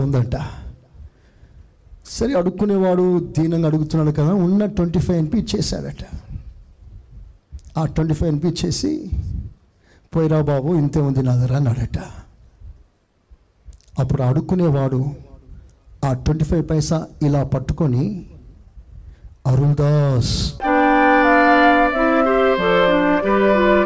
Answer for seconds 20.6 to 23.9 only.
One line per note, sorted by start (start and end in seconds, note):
20.60 21.92 B3
20.60 21.94 D4
20.60 22.24 D5
20.60 21.23 G5
21.23 21.88 F5
21.91 22.57 C4
21.91 22.24 E4
21.91 22.56 E5
22.24 22.57 G4
22.24 23.22 C5
22.57 23.22 F3
22.57 22.87 A4
22.57 23.86 D5
22.87 23.20 D4
23.21 23.86 G3
23.21 23.53 G4
23.21 23.86 B4
23.53 23.86 F4